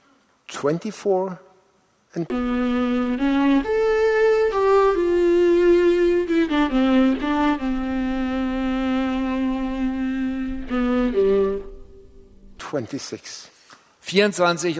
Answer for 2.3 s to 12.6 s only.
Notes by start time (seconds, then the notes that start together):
2.30 B3
3.18 C#4
3.64 A4
4.51 G4
4.95 F4
6.27 E4
6.49 D4
6.69 C4
7.21 D4
7.58 C4
10.69 B3
11.13 G3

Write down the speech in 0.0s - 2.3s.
24 and